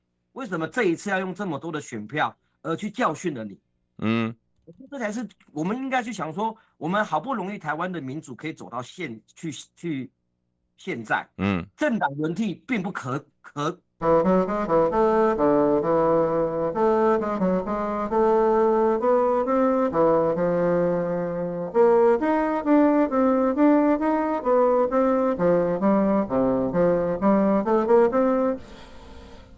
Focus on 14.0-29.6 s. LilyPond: \new Staff \with { instrumentName = "bassoon" } { \time 4/4 \tempo 4 = 132 e8 fis8 gis8 e8 a4 d4 | e2 a4 gis8 fis8 | gis4 a2 b4 | c'4 e4 f2~ |
f4 ais4 dis'4 d'4 | c'4 d'4 dis'4 b4 | c'4 f4 g4 c4 | f4 g4 a8 ais8 c'4 | }